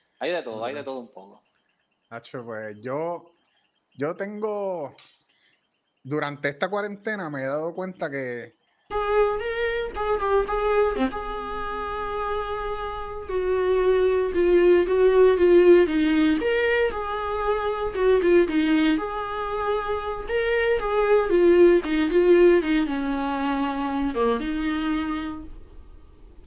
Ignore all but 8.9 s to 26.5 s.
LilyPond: \new Staff \with { instrumentName = "viola" } { \time 4/4 \tempo 4 = 116 gis'4 ais'4 gis'8 g'8 gis'4 | c'16 gis'2.~ gis'8.~ | gis'8 fis'2 f'4 fis'8~ | fis'8 f'4 dis'4 ais'4 gis'8~ |
gis'4. fis'8 f'8 dis'4 gis'8~ | gis'2 ais'4 gis'4 | f'4 dis'8 f'4 dis'8 cis'4~ | cis'4. ais8 dis'2 | }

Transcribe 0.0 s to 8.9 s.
Hay de todo, hay de todo un poco. Hacho, pues yo, yo tengo, durante esta cuarentena me he dado cuenta que